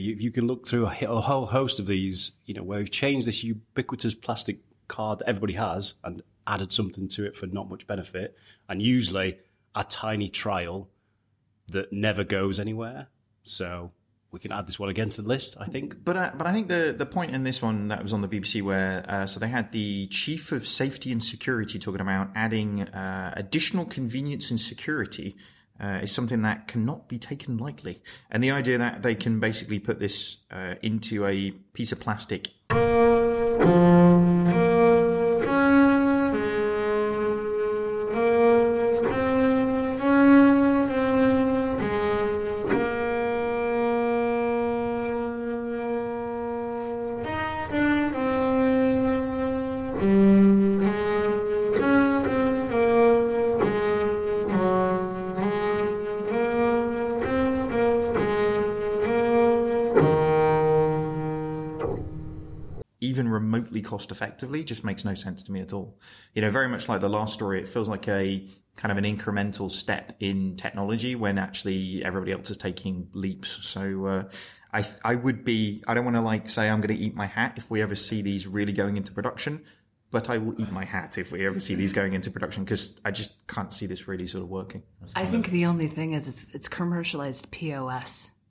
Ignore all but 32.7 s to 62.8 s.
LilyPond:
\new Staff \with { instrumentName = "double bass" } { \time 4/4 \tempo 4 = 66 ais4 f4 ais4 cis'4 | gis2 ais4 c'4 | cis'4 c'4 gis4 ais4~ | ais1 |
dis'8 d'8 c'2 g4 | gis4 cis'8 c'8 ais4 gis4 | fis4 gis4 ais4 c'8 ais8 | gis4 ais4 dis2 | }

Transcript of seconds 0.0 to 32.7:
You, you can look through a, a, whole host of these, you know, where we've changed this ubiquitous plastic card that everybody has and added something to it for not much benefit, and usually a tiny trial that never goes anywhere. So we can add this one again to the list, I think. But uh, but I think the the point in this one that was on the BBC where uh, so they had the chief of safety and security talking about adding uh, additional convenience and security. Uh, is something that cannot be taken lightly, and the idea that they can basically put this uh, into a piece of plastic